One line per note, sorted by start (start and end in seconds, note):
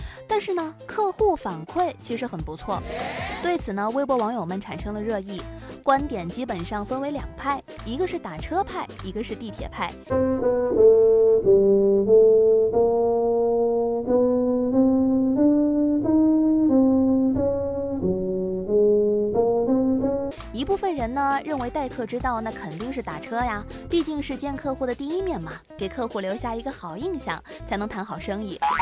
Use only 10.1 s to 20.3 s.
10.10 10.41 C4
10.41 10.74 B3
10.76 11.42 A3
11.44 12.06 G3
12.06 12.72 A3
12.72 14.04 A#3
14.07 14.72 B3
14.72 15.35 C4
15.35 16.01 D4
16.03 16.68 D#4
16.68 17.34 C4
17.35 18.01 C#4
18.02 18.67 F#3
18.67 19.32 G#3
19.34 19.67 A#3
19.67 20.00 C4
20.00 20.31 C#4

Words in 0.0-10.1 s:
但是呢，客户反馈其实很不错。对此呢，微博网友们产生了热议。观点基本上分为两派，一个是打车派，一个是地铁派。